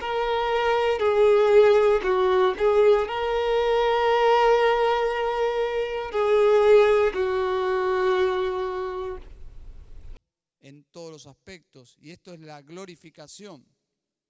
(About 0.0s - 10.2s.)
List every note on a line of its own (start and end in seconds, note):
0.00 0.98 A#4
0.98 2.00 G#4
2.03 2.54 F#4
2.58 3.07 G#4
3.07 6.11 A#4
6.11 7.13 G#4
7.14 9.17 F#4